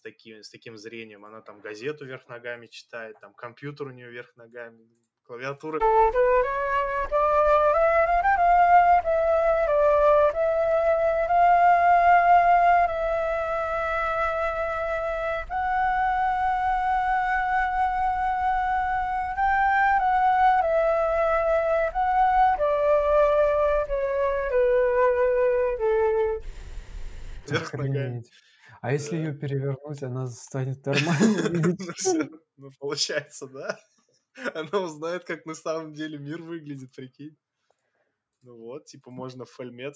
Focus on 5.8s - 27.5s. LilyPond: \new Staff \with { instrumentName = "flute" } { \time 4/4 \tempo 4 = 93 a'8 b'8 cis''4 d''4 e''8 f''16 g''16 | f''4 e''4 d''4 e''4~ | e''8 f''2~ f''8 e''4~ | e''2. fis''4~ |
fis''1~ | fis''4 g''4 fis''4 e''4~ | e''4 fis''4 d''2 | cis''4 b'2 a'4 | }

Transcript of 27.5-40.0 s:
вверх ногами. Охренеть. А если Да. ее перевернуть, она станет нормально видеть? Ну. Ну, получается, да? Она узнает, как на самом деле мир выглядит, прикинь. Ну вот, типа, можно фольмет